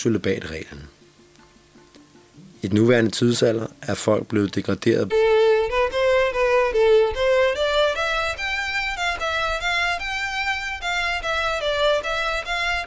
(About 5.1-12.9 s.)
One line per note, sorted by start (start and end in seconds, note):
5.10 5.69 A4
5.69 5.90 B4
5.91 6.32 C5
6.32 6.72 B4
6.72 7.13 A4
7.14 7.55 C5
7.55 7.95 D5
7.95 8.36 E5
8.37 8.96 G5
8.96 9.17 F5
9.20 9.60 E5
9.60 9.99 F5
9.99 10.80 G5
10.81 11.22 F5
11.22 11.60 E5
11.60 12.01 D5
12.03 12.44 E5
12.45 12.86 F5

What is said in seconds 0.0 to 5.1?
celibat reglen. I den nuværende tidsalder er folk blevet degraderet